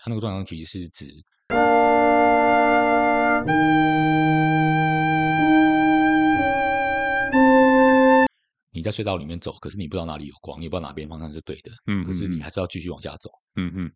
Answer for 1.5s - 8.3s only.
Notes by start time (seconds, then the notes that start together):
1.50 A#3 D4 A#4 F5
3.43 D#3 D#4 G5
5.38 D#4
6.35 C#4
7.31 C4 C5 A5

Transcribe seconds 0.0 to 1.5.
他那个撞墙期是指。